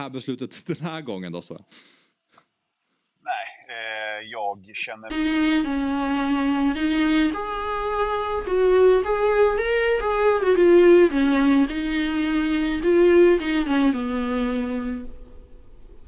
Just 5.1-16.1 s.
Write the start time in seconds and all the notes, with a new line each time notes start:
5.10 D#4
5.64 C#4
6.75 D#4
7.33 G#4
8.46 F#4
9.04 G#4
9.58 A#4
10.00 G#4
10.42 F#4
10.55 F4
11.10 C#4
11.69 D#4
12.83 F4
13.39 D#4
13.66 C#4
13.92 B3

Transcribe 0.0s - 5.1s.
här beslutet den här gången då. Så. Nej, eh, jag känner